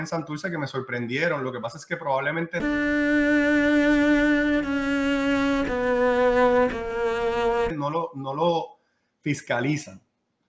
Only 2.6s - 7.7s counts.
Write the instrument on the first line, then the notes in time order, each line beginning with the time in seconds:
cello
2.60 D4
4.63 C#4
5.67 B3
6.71 A#3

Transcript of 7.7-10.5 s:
no lo, no lo fiscalizan.